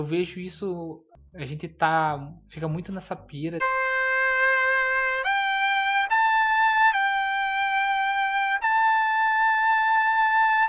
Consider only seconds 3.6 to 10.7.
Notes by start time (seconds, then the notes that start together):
3.60 C5
5.24 G5
6.10 A5
6.93 G5
8.61 A5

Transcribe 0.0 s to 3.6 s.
vejo isso. A gente tá. Fica muito nessa pira